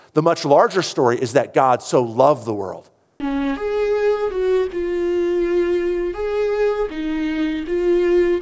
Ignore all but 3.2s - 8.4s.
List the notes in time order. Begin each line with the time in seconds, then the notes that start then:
3.20 C#4
3.56 G#4
4.30 F#4
4.72 F4
6.13 G#4
6.90 D#4
7.67 F4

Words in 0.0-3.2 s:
The much larger story is that God so loved the world